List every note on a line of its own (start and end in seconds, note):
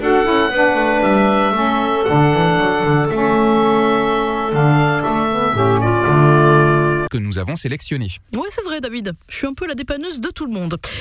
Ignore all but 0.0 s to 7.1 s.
0.00 0.26 D4
0.00 0.23 F#4
0.00 0.50 A4
0.00 1.02 F#5
0.23 0.49 C#4
0.23 0.49 E4
0.49 0.75 B3
0.49 1.53 D4
0.49 1.54 B4
0.75 1.01 A3
1.02 1.51 G3
1.02 2.04 E5
1.51 2.03 A3
1.51 2.05 C#4
1.51 5.54 A4
2.04 2.33 D3
2.04 3.09 D4
2.04 3.07 F#5
2.33 2.58 E3
2.58 2.83 F#3
2.83 3.08 D3
3.09 4.52 A3
3.09 4.50 C#4
3.09 4.52 E5
4.50 5.04 D3
4.50 5.27 D4
4.50 5.02 F5
5.02 5.53 A3
5.02 5.80 E5
5.31 5.53 B3
5.53 6.05 A2
5.53 6.04 C#4
5.53 5.80 G4
5.80 7.08 F4
5.80 7.08 D5
6.04 7.08 D3
6.04 7.07 A3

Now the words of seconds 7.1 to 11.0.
que nous avons sélectionnées. Ouais, c'est vrai David. Je suis un peu la dépanneuse de tout le monde.